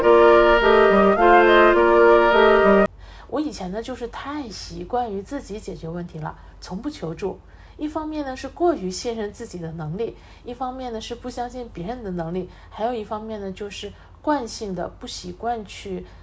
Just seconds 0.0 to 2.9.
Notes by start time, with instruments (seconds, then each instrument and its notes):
0.00 bassoon A#3, clarinet F4, oboe A#4, flute D5
0.60 bassoon A3, clarinet G4, flute D#5
0.90 bassoon G3
1.15 bassoon A3, clarinet F4, oboe C5, flute F5
1.45 flute D#5
1.74 bassoon A#3, oboe A#4, flute D5
2.31 bassoon A3, clarinet G4, flute D#5
2.63 bassoon G3